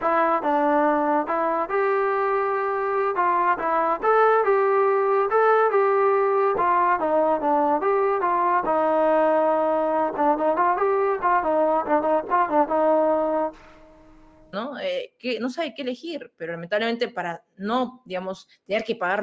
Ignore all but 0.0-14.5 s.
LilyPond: \new Staff \with { instrumentName = "trombone" } { \time 4/4 \tempo 4 = 142 e'4 d'2 e'4 | g'2.~ g'8 f'8~ | f'8 e'4 a'4 g'4.~ | g'8 a'4 g'2 f'8~ |
f'8 dis'4 d'4 g'4 f'8~ | f'8 dis'2.~ dis'8 | d'8 dis'8 f'8 g'4 f'8 dis'4 | d'8 dis'8 f'8 d'8 dis'2 | }